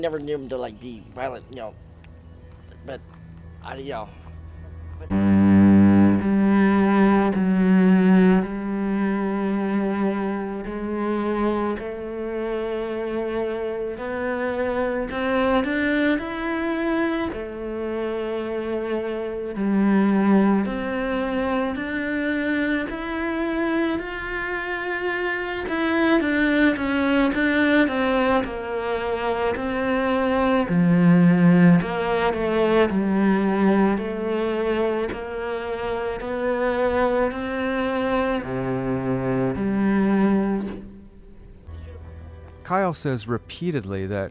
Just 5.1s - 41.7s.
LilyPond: \new Staff \with { instrumentName = "cello" } { \time 4/4 \tempo 4 = 54 g,4 g4 fis4 g4~ | g4 gis4 a2 | b4 c'8 d'8 e'4 a4~ | a4 g4 c'4 d'4 |
e'4 f'4. e'8 d'8 cis'8 | d'8 c'8 ais4 c'4 f4 | ais8 a8 g4 a4 ais4 | b4 c'4 c4 g4 | }